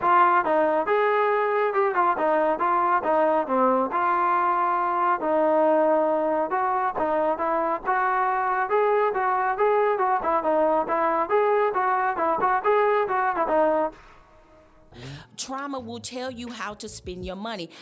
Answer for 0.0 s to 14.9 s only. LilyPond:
\new Staff \with { instrumentName = "trombone" } { \time 4/4 \tempo 4 = 138 f'4 dis'4 gis'2 | g'8 f'8 dis'4 f'4 dis'4 | c'4 f'2. | dis'2. fis'4 |
dis'4 e'4 fis'2 | gis'4 fis'4 gis'4 fis'8 e'8 | dis'4 e'4 gis'4 fis'4 | e'8 fis'8 gis'4 fis'8. e'16 dis'4 | }